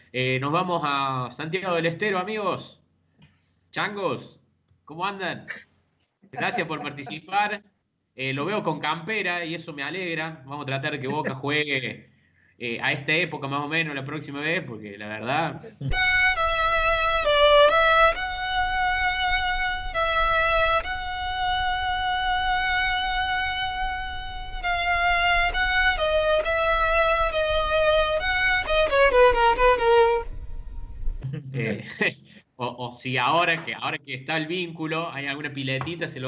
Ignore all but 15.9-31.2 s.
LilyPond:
\new Staff \with { instrumentName = "violin" } { \time 4/4 \tempo 4 = 134 fis''4 e''2 d''4 | e''4 fis''2.~ | fis''4 e''2 fis''4~ | fis''1~ |
fis''2.~ fis''8 f''8~ | f''4. fis''4 dis''4 e''8~ | e''4. dis''2 fis''8~ | fis''8 dis''8 cis''8 b'8 ais'8 b'8 ais'4 | }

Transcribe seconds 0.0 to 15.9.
Eh, nos vamos a Santiago del Estero, amigos. Changos, ¿cómo andan? Gracias por participar. Eh, lo veo con campera y eso me alegra. Vamos a tratar de que Boca juegue eh, a esta época más o menos la próxima vez, porque la verdad,